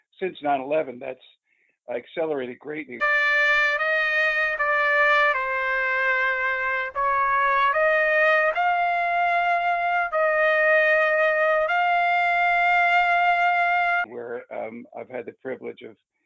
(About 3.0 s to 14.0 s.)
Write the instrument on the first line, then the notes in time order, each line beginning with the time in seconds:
trumpet
3.00 D5
3.78 D#5
4.58 D5
5.34 C5
6.95 C#5
7.73 D#5
8.54 F5
10.11 D#5
11.68 F5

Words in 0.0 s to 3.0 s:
since 9/11, that's accelerated greatly.